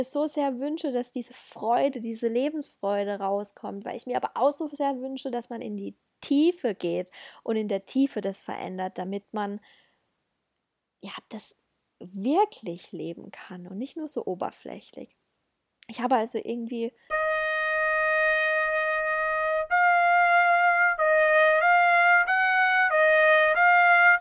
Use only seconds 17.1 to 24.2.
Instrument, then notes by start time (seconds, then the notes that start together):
trumpet
17.10 D#5
19.70 F5
20.97 D#5
21.61 F5
22.26 F#5
22.90 D#5
23.55 F5